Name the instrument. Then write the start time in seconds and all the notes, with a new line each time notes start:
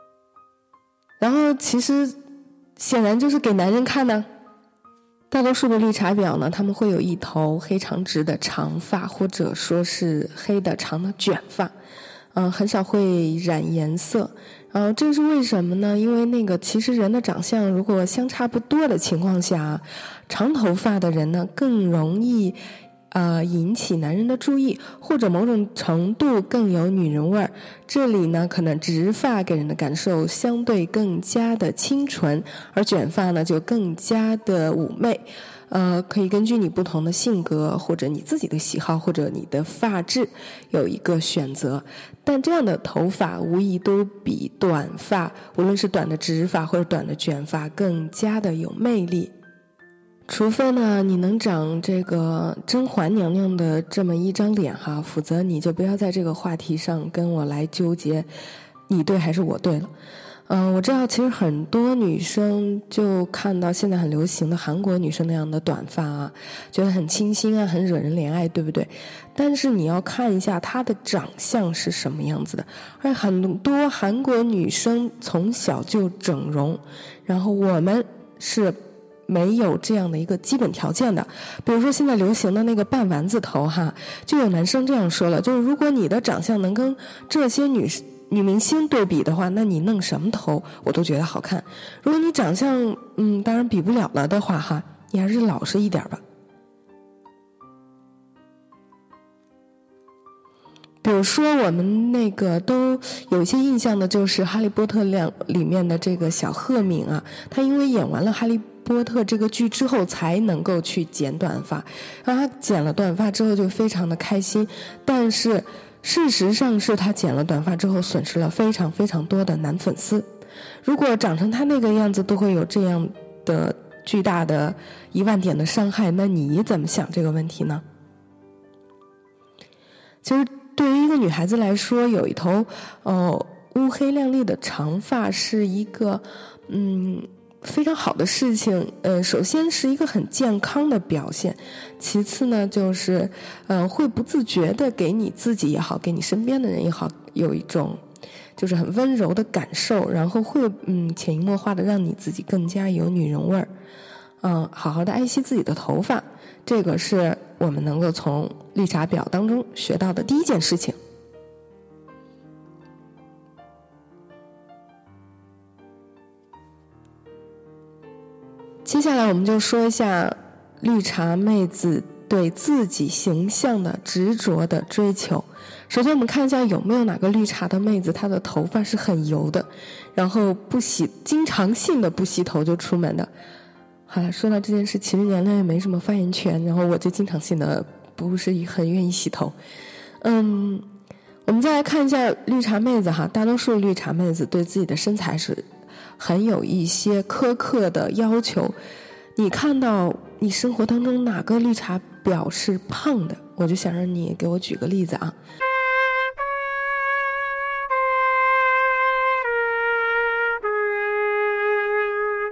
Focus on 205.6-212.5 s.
trumpet
205.60 C5
206.38 C#5
207.89 C5
209.43 A#4
210.63 G#4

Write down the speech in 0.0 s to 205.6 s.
然后其实显然就是给男人看呢。大多数的绿茶婊呢，他们会有一头黑长直的长发，或者说是黑的长的卷发，嗯，很少会染颜色。呃，这是为什么呢？因为那个其实人的长相如果相差不多的情况下，长头发的人呢更容易。呃，引起男人的注意，或者某种程度更有女人味儿。这里呢，可能直发给人的感受相对更加的清纯，而卷发呢就更加的妩媚。呃，可以根据你不同的性格，或者你自己的喜好，或者你的发质有一个选择。但这样的头发无疑都比短发，无论是短的直发或者短的卷发，更加的有魅力。除非呢，你能长这个甄嬛娘娘的这么一张脸哈，否则你就不要在这个话题上跟我来纠结，你对还是我对了。嗯，我知道其实很多女生就看到现在很流行的韩国女生那样的短发啊，觉得很清新啊，很惹人怜爱，对不对？但是你要看一下她的长相是什么样子的，而很多韩国女生从小就整容，然后我们是。没有这样的一个基本条件的，比如说现在流行的那个半丸子头哈，就有男生这样说了，就是如果你的长相能跟这些女女明星对比的话，那你弄什么头我都觉得好看。如果你长相嗯，当然比不了了的话哈，你还是老实一点吧。比如说我们那个都有一些印象的，就是《哈利波特》两里面的这个小赫敏啊，她因为演完了哈利。波特这个剧之后才能够去剪短发，然后他剪了短发之后就非常的开心，但是事实上是他剪了短发之后损失了非常非常多的男粉丝。如果长成他那个样子都会有这样的巨大的一万点的伤害，那你怎么想这个问题呢？其实对于一个女孩子来说，有一头哦乌黑亮丽的长发是一个嗯。非常好的事情，呃，首先是一个很健康的表现，其次呢，就是，呃，会不自觉的给你自己也好，给你身边的人也好，有一种，就是很温柔的感受，然后会，嗯，潜移默化的让你自己更加有女人味儿，嗯，好好的爱惜自己的头发，这个是我们能够从绿茶婊当中学到的第一件事情。接下来我们就说一下绿茶妹子对自己形象的执着的追求。首先，我们看一下有没有哪个绿茶的妹子，她的头发是很油的，然后不洗，经常性的不洗头就出门的。好了，说到这件事，其实娘娘也没什么发言权，然后我就经常性的不是很愿意洗头。嗯，我们再来看一下绿茶妹子哈，大多数绿茶妹子对自己的身材是。很有一些苛刻的要求，你看到你生活当中哪个绿茶婊是胖的，我就想让你给我举个例子啊，